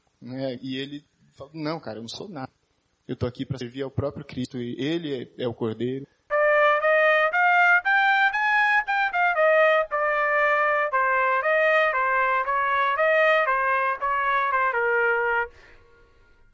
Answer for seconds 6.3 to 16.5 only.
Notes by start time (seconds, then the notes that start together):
6.30 D5
6.80 D#5
7.32 F5
7.84 G5
8.32 G#5
8.86 G5
9.13 F5
9.35 D#5
9.91 D5
10.91 C5
11.42 D#5
11.93 C5
12.45 C#5
12.96 D#5
13.46 C5
14.00 C#5
14.51 C5
14.73 A#4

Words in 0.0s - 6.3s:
Né? E ele falou, não cara, eu não sou nada. Eu estou aqui para servir ao próprio Cristo e ele é, é o Cordeiro.